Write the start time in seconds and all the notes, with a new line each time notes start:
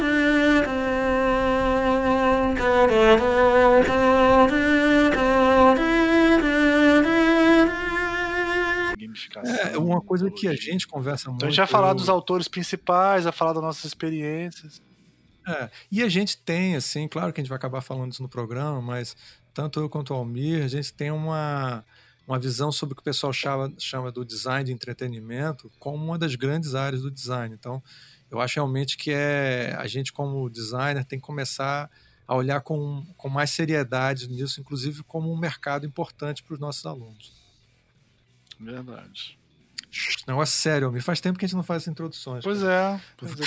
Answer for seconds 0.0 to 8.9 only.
0.00 D4
0.65 C4
2.59 B3
2.89 A3
3.18 B3
3.88 C4
4.49 D4
5.14 C4
5.76 E4
6.40 D4
7.04 E4
7.67 F4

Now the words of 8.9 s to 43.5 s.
gamificação. É uma coisa que a gente conversa muito. Então a gente vai falar dos autores principais, vai falar das nossas experiências. É, e a gente tem, assim, claro que a gente vai acabar falando isso no programa, mas tanto eu quanto o Almir, a gente tem uma, uma visão sobre o que o pessoal chama, chama do design de entretenimento como uma das grandes áreas do design. Então, eu acho realmente que é a gente, como designer, tem que começar a olhar com, com mais seriedade nisso, inclusive como um mercado importante para os nossos alunos. Verdade. Negócio sério, me faz tempo que a gente não faz introduções. Pois é, pois é.